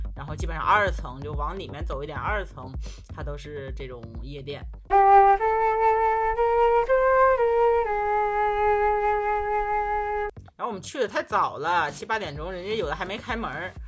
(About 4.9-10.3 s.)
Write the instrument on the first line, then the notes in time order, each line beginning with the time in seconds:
flute
4.90 G4
5.39 A4
6.36 A#4
6.87 C5
7.37 A#4
7.84 G#4